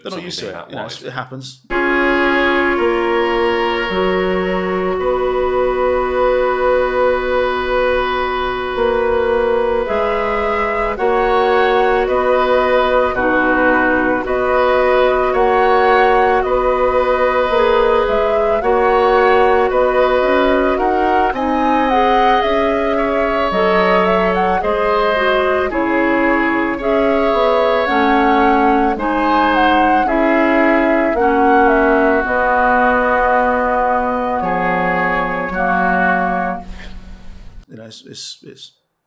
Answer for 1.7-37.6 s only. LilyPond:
<<
  \new Staff \with { instrumentName = "flute" } { \time 4/4 \tempo 4 = 55 cis''2. dis''4~ | dis''2.~ dis''8 e''8~ | e''8 fis''4 dis''4 b'4 dis''8~ | dis''8 fis''4 dis''4. e''8 fis''8~ |
fis''8 dis''4 fis''8 gis''8 fis''8 e''4 | dis''8 e''16 fis''16 dis''4 cis''4 e''4 | fis''4 gis''8 fis''8 e''4 fis''8 e''8 | dis''2 cis''2 | }
  \new Staff \with { instrumentName = "oboe" } { \time 4/4 gis'4 ais'2 b'4~ | b'1~ | b'8 cis''4 b'4 fis'4 b'8~ | b'8 cis''4 b'2 cis''8~ |
cis''8 b'4 ais'8 dis''4. cis''8~ | cis''4 c''4 gis'4 cis''4~ | cis''4 c''4 gis'4 fis'4~ | fis'2 gis'4 fis'4 | }
  \new Staff \with { instrumentName = "clarinet" } { \time 4/4 f'2 fis'2~ | fis'2.~ fis'8 gis'8~ | gis'8 fis'2 dis'4 fis'8~ | fis'2~ fis'8 gis'4 fis'8~ |
fis'2 dis'8 gis'4. | a'4 gis'8 fis'8 e'4 gis'4 | cis'4 dis'4 e'4 cis'4 | b2. ais4 | }
  \new Staff \with { instrumentName = "bassoon" } { \time 4/4 cis'4 ais4 fis4 b4~ | b2~ b8 ais4 gis8~ | gis8 ais4 b4 b,4 b8~ | b8 ais4 b4 ais8 gis8 ais8~ |
ais8 b8 cis'8 dis'8 c'4 cis'4 | fis4 gis4 cis4 cis'8 b8 | a4 gis4 cis'4 ais4 | b2 f4 fis4 | }
>>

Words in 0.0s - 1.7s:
They're not used to it. That You know, it happens.